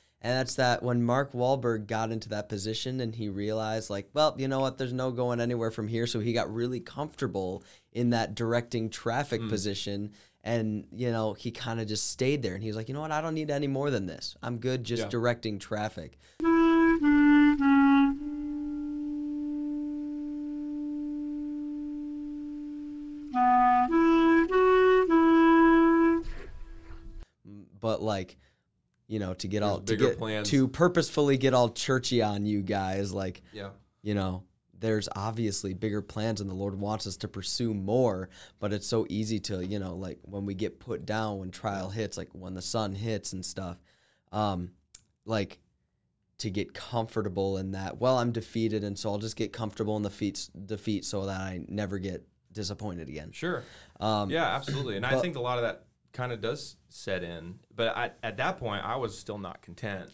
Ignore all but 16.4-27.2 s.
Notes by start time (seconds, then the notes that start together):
16.40 E4
16.99 D4
17.56 C#4
18.12 D4
23.31 B3
23.88 E4
24.49 F#4
25.06 E4